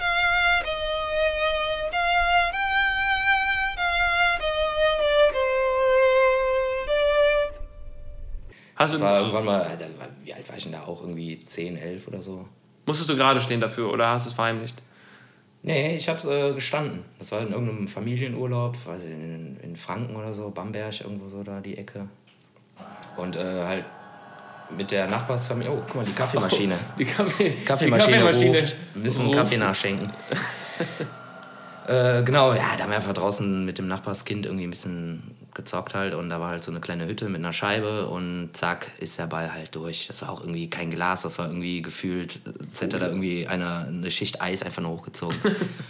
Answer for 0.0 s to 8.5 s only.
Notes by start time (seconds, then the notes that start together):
0.00 F5
0.64 D#5
1.92 F5
2.52 G5
3.76 F5
4.39 D#5
5.00 D5
5.33 C5
6.87 D5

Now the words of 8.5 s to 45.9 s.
Hast Das du, war irgendwann mal, wie alt war ich denn da auch? Irgendwie 10, 11 oder so. musstest du gerade stehen dafür oder hast du es verheimlicht? Nee, ich hab's äh, gestanden. Das war in irgendeinem Familienurlaub, weiß ich, in, in Franken oder so, Bamberg, irgendwo so da die Ecke. Und äh, halt mit der Nachbarsfamilie. Oh, guck mal, die Kaffeemaschine. Oh, die, Kaffee, Kaffeemaschine, die Kaffeemaschine ruft. Müssen ruft. Kaffee nachschenken. äh, genau, ja, da haben wir einfach draußen mit dem Nachbarskind irgendwie ein bisschen gezockt halt und da war halt so eine kleine Hütte mit einer Scheibe und zack ist der Ball halt durch. Das war auch irgendwie kein Glas, das war irgendwie gefühlt, als hätte da irgendwie einer eine Schicht Eis einfach nur hochgezogen.